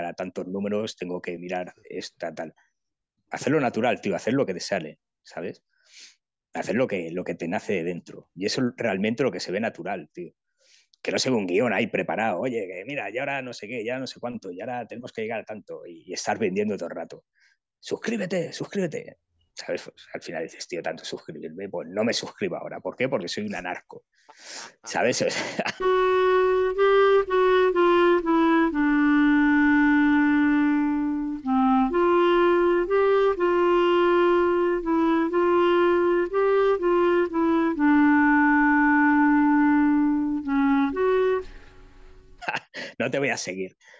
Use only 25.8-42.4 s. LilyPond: \new Staff \with { instrumentName = "clarinet" } { \time 4/4 \tempo 4 = 123 fis'2 g'4 fis'4 | f'4 e'4 d'2~ | d'2.~ d'8 c'8~ | c'8 f'2 g'4 f'8~ |
f'2~ f'8 e'4 f'8~ | f'4. g'4 f'4 e'8~ | e'8 d'2.~ d'8~ | d'2 cis'4 fis'4 | }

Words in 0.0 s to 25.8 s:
a tantos números, tengo que mirar esta, tal. Hacerlo natural, tío, hacer lo que te sale, ¿sabes? Hacer lo que, lo que te nace dentro. Y eso es realmente lo que se ve natural, tío. Que no sea un guion ahí preparado, oye, que mira, ya ahora no sé qué, ya no sé cuánto, y ahora tenemos que llegar a tanto y estar vendiendo todo el rato. Suscríbete, suscríbete. ¿Sabes? Al final dices, tío, tanto suscribirme, pues no me suscribo ahora. ¿Por qué? Porque soy un anarco, ¿sabes?